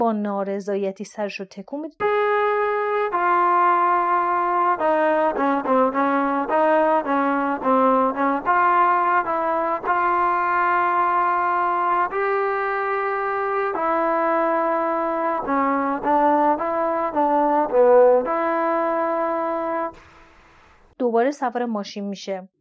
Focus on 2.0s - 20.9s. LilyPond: \new Staff \with { instrumentName = "trombone" } { \time 4/4 \tempo 4 = 107 gis'2 f'2~ | f'4 dis'4 cis'8 c'8 cis'4 | dis'4 cis'4 c'4 cis'8 f'8~ | f'4 e'4 f'2~ |
f'2 g'2~ | g'4 e'2. | cis'4 d'4 e'4 d'4 | b4 e'2. | }